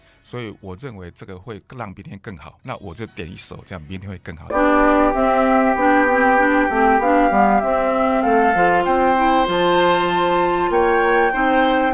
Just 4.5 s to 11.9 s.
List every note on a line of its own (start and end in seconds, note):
4.50 5.13 B3
4.50 5.13 D4
4.50 8.21 G4
4.50 5.12 D5
5.13 5.75 C4
5.13 5.75 E5
5.75 6.67 B3
5.75 6.08 D4
5.75 7.01 G5
6.09 6.38 C4
6.38 6.69 D4
6.69 6.99 A3
6.69 7.01 C4
6.99 7.30 B3
6.99 7.30 D4
6.99 7.60 F5
7.30 7.61 G3
7.30 7.61 B3
7.60 8.54 C4
7.60 8.24 C4
7.60 8.21 E5
8.21 8.55 A3
8.21 8.83 A4
8.21 8.83 F5
8.54 8.85 F3
8.54 9.16 F4
8.85 9.47 C4
8.85 10.70 C5
8.85 9.46 G5
9.16 9.45 E4
9.45 10.69 F3
9.45 11.31 F4
9.51 10.71 A5
10.69 11.31 A#3
10.69 11.32 C#5
10.69 11.94 G5
11.31 11.94 C4
11.31 11.93 D#4
11.31 11.94 C5